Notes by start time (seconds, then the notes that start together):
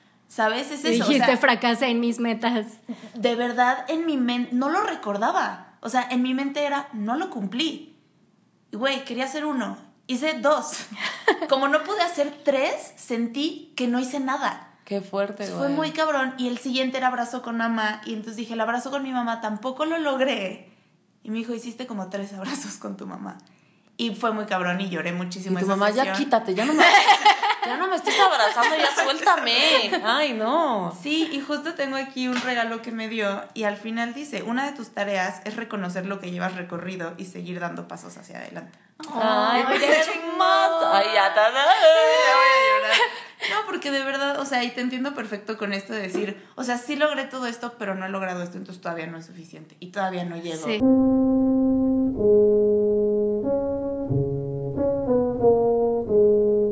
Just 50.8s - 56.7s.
50.80 C4
52.17 G#3
53.43 C#4
54.10 C#3
54.76 C#4
55.06 B3
55.40 A#3
56.07 G#3